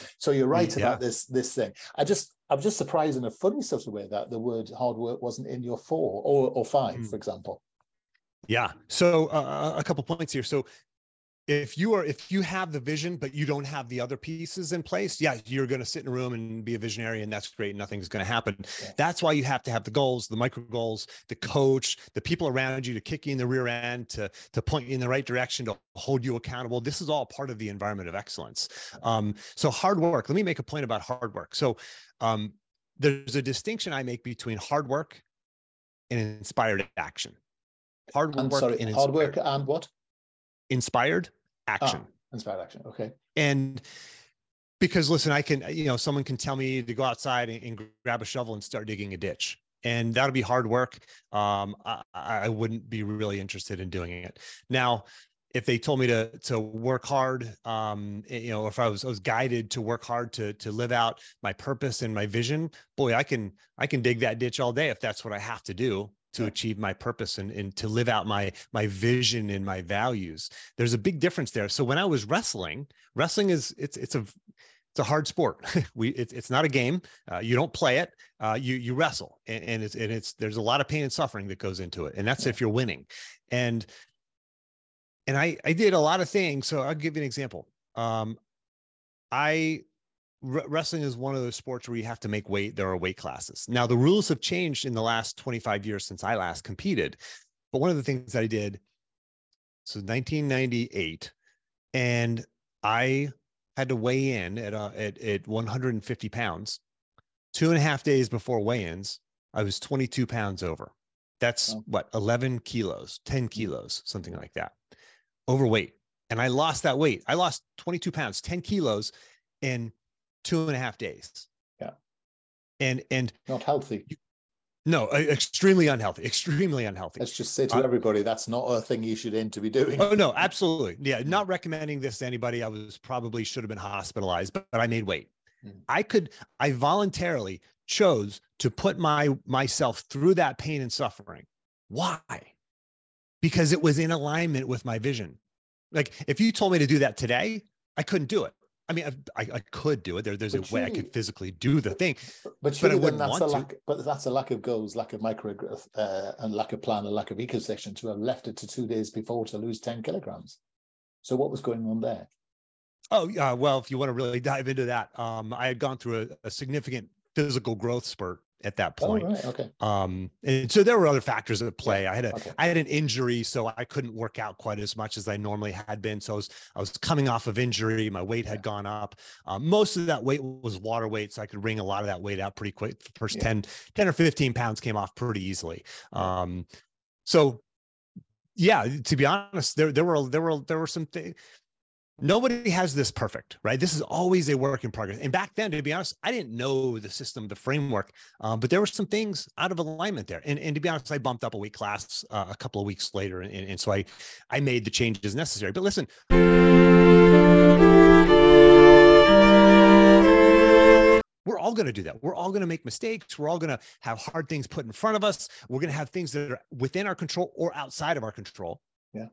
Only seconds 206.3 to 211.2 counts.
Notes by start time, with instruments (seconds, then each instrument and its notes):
206.30 cello F3, viola C4, violin F4 A4
207.31 viola D4
207.77 viola E4, violin G4
208.25 cello D3, viola F4, violin A4 D5
209.24 cello G3, viola E4, violin A#4
210.21 cello A3, violin A4 C5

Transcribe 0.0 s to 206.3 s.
So you're right yeah. about this this thing. I just I'm just surprised in a funny sort of way that the word hard work wasn't in your four or or five, mm. for example. Yeah. So uh, a couple points here. So if you are if you have the vision but you don't have the other pieces in place yeah you're going to sit in a room and be a visionary and that's great nothing's going to happen. Yeah. that's why you have to have the goals the micro goals the coach the people around you to kick you in the rear end to to point you in the right direction to hold you accountable. This is all part of the environment of excellence. Um, so hard work let me make a point about hard work. So um, there's a distinction i make between hard work and inspired action. Hard work sorry, and hard work and what? Inspired action. Oh, inspired action. Okay. And because listen, I can, you know, someone can tell me to go outside and, and grab a shovel and start digging a ditch. And that'll be hard work. Um, I, I wouldn't be really interested in doing it. Now, if they told me to to work hard, um, you know, if I was I was guided to work hard to to live out my purpose and my vision, boy, I can I can dig that ditch all day if that's what I have to do to achieve my purpose and, and to live out my my vision and my values. There's a big difference there. So when i was wrestling wrestling is it's it's a it's a hard sport. We it's, it's not a game. Uh, you don't play it. Uh, you you wrestle. And, and, it's and it's there's a lot of pain and suffering that goes into it. And that's if you're winning. And and i i did a lot of things. So i'll give you an example. Um i wrestling is one of those sports where you have to make weight. There are weight classes. Now, the rules have changed in the last 25 years since I last competed. But one of the things that I did, so 1998, and I had to weigh in at, uh, at, at 150 pounds. Two and a half days before weigh ins, I was 22 pounds over. That's oh. what, 11 kilos, 10 kilos, something like that. Overweight. And I lost that weight. I lost 22 pounds, 10 kilos in two and a half days. Yeah. And and not healthy. No, extremely unhealthy. Extremely unhealthy. Let's just say to uh, everybody that's not a thing you should aim to be doing. Oh no, absolutely. Yeah, not recommending this to anybody. I was probably should have been hospitalized, but, but I made weight. Mm. I could. I voluntarily chose to put my myself through that pain and suffering. Why? Because it was in alignment with my vision. Like if you told me to do that today, I couldn't do it. I mean, I, I could do it. There, there's but a way I could physically do the thing, but, but I wouldn't that's want a lack, to. But that's a lack of goals, lack of micro growth, uh, and lack of plan, and lack of ecosystem to have left it to two days before to lose ten kilograms. So what was going on there? Oh, yeah. Well, if you want to really dive into that, um, I had gone through a, a significant physical growth spurt at that oh, point. Oh, right. Okay. Um, and so there were other factors at play. I had a, okay. I had an injury, so I couldn't work out quite as much as I normally had been. So I was, I was coming off of injury. My weight had yeah. gone up. Um, most of that weight was water weight, so I could wring a lot of that weight out pretty quick. The first yeah. 10, 10 or 15 pounds came off pretty easily. Um, so yeah, to be honest, there, there were, there were, there were some things, nobody has this perfect, right? This is always a work in progress. And back then, to be honest, I didn't know the system, the framework, um, but there were some things out of alignment there. And, and to be honest, I bumped up a week class uh, a couple of weeks later, and, and so I I made the changes necessary. But listen,